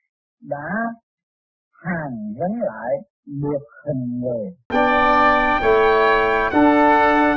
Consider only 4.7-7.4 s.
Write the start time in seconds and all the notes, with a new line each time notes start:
4.70 B3 D4 D5 G5
5.61 A3 E4 C#5
6.50 D4 A4 F#5